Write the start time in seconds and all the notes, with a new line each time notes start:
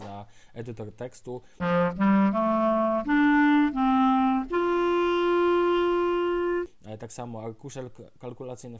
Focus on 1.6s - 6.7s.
1.60 F3
1.96 G3
2.32 A3
3.05 D4
3.72 C4
4.50 F4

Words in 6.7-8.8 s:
E, tak samo arkusze kalkulacyjne.